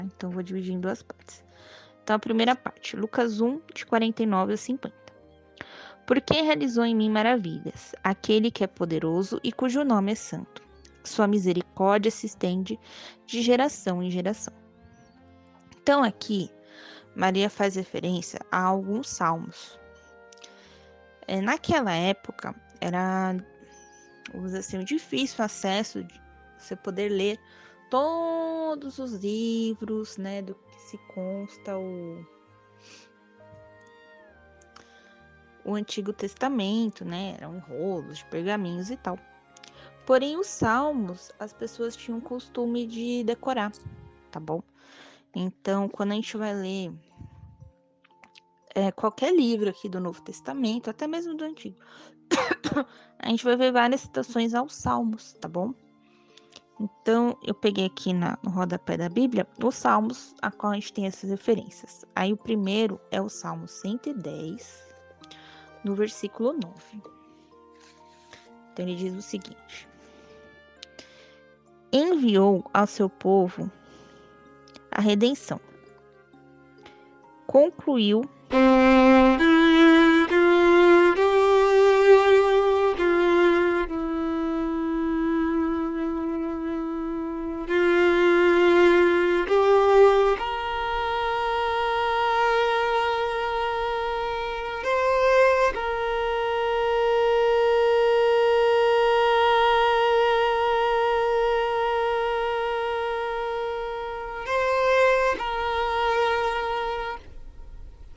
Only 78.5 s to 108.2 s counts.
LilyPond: \new Staff \with { instrumentName = "violin" } { \time 4/4 \tempo 4 = 67 c'4 e'4 f'4 g'4~ | g'4 f'4 e'2~ | e'2~ e'16 f'4.~ f'16~ | f'16 g'4 ais'2~ ais'8.~ |
ais'2~ ais'16 c''4 ais'8.~ | ais'1~ | ais'1~ | ais'4 c''4 ais'2 | }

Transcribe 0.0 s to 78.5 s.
Então vou dividir em duas partes. Então a primeira parte, Lucas 1 de 49 a 50. Porque realizou em mim maravilhas, aquele que é poderoso e cujo nome é santo. Sua misericórdia se estende de geração em geração. Então, aqui, Maria faz referência a alguns salmos. É, naquela época, era, assim, um difícil acesso de você poder ler todos os livros, né, do que se consta o, o Antigo Testamento, né, eram rolos de pergaminhos e tal. Porém, os salmos, as pessoas tinham o costume de decorar, tá bom? Então, quando a gente vai ler é, qualquer livro aqui do Novo Testamento, até mesmo do Antigo, a gente vai ver várias citações aos Salmos, tá bom? Então, eu peguei aqui na, no rodapé da Bíblia os Salmos a qual a gente tem essas referências. Aí, o primeiro é o Salmo 110, no versículo 9. Então, ele diz o seguinte: Enviou ao seu povo redenção. Concluiu